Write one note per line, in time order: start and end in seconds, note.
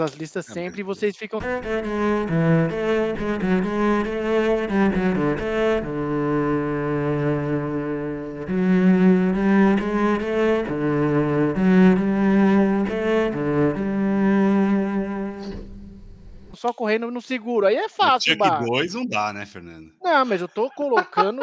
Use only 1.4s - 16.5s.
1.40 1.62 B3
1.63 1.83 A3
1.83 2.27 G#3
2.29 2.70 E3
2.70 3.14 A3
3.18 3.40 G#3
3.41 3.62 F#3
3.62 4.05 G#3
4.05 4.68 A3
4.68 4.91 G3
4.95 5.15 F#3
5.15 5.37 D3
5.39 5.82 A3
5.82 8.47 D3
8.47 9.33 F#3
9.33 9.77 G3
9.79 10.20 G#3
10.20 10.64 A3
10.68 11.55 D3
11.55 11.96 F#3
11.96 12.85 G3
12.88 13.32 A3
13.33 13.74 D3
13.74 15.51 G3